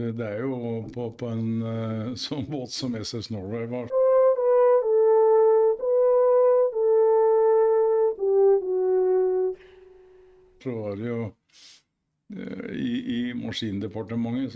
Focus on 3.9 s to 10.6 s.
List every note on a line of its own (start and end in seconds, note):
3.90 4.35 C5
4.35 4.81 B4
4.81 5.77 A4
5.79 6.72 B4
6.72 8.15 A4
8.18 8.60 G4
8.60 9.55 F#4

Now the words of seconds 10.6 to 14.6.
så var det jo eh, i, I maskindepartementet